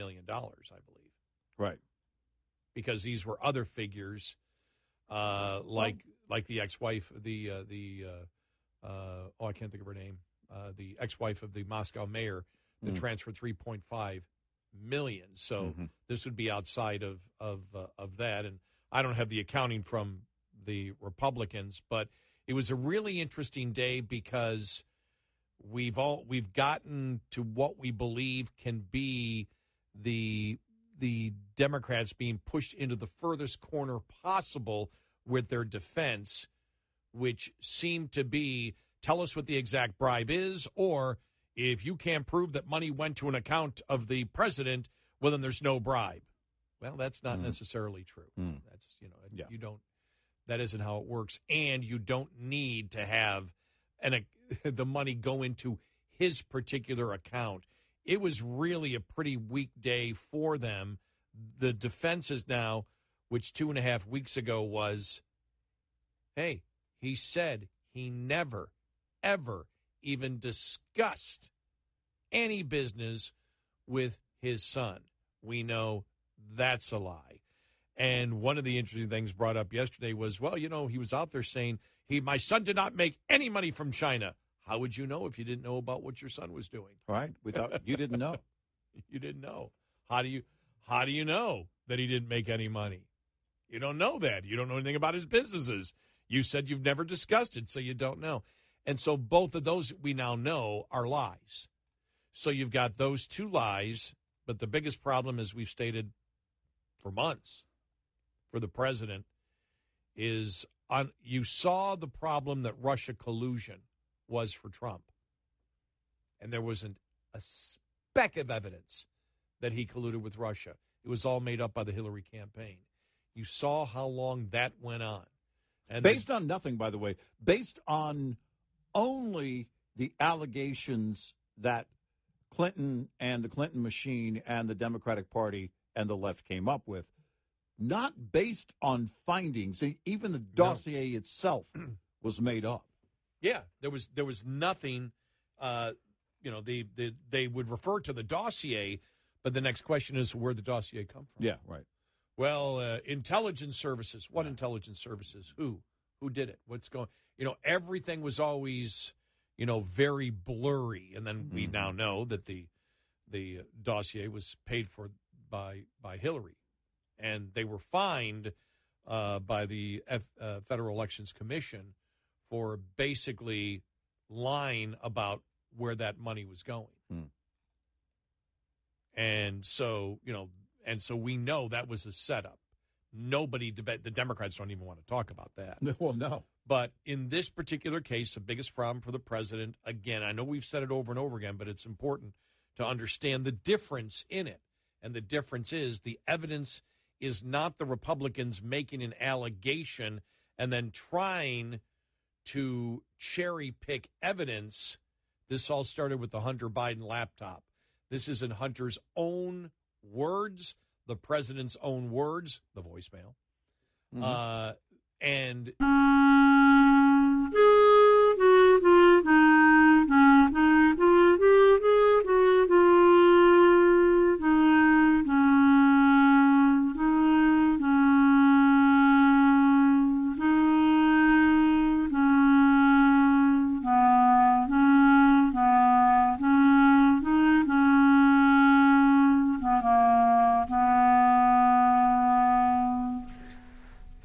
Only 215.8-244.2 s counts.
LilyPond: \new Staff \with { instrumentName = "clarinet" } { \time 4/4 \tempo 4 = 70 cis'2 gis'4 fis'8 f'8 | dis'4 cis'8 dis'8 f'8 g'8 gis'8 fis'8 | f'2 dis'4 cis'4~ | cis'4 dis'4 cis'2~ |
cis'4 dis'2 cis'4~ | cis'4 b4 cis'4 b4 | cis'4 dis'8 cis'2~ cis'16 b16 | ais4 b2. | }